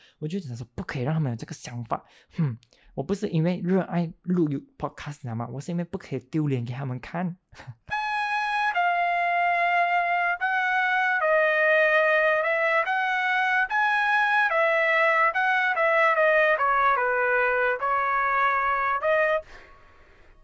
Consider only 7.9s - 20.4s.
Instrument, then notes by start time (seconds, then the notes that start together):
trumpet
7.90 G#5
8.74 F5
10.40 F#5
11.20 D#5
12.42 E5
12.85 F#5
13.69 G#5
14.50 E5
15.33 F#5
15.75 E5
16.15 D#5
16.57 C#5
16.96 B4
17.80 C#5
19.01 D#5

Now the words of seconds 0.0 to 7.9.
我就只能说不可以让他们有这个想法，哼，我不是因为热爱录 podcast 嘛？我是因为不可以丢脸给他们看。